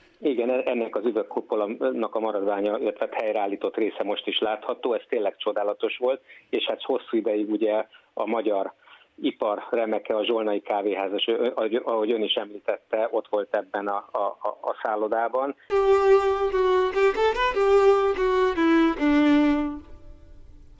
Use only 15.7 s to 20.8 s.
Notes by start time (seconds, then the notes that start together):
15.70 G4
16.51 F#4
16.94 G4
17.15 A4
17.35 B4
17.54 G4
18.17 F#4
18.56 E4
18.98 D4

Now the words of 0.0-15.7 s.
Igen, ennek az üvegkupolamnak a maradványa, illetve helyreállított része most is látható, ez tényleg csodálatos volt, és hát hosszú ideig ugye a magyar ipar remeke a Zsolnai kávéház, ahogy ön is említette, ott volt ebben a, a, a szállodában,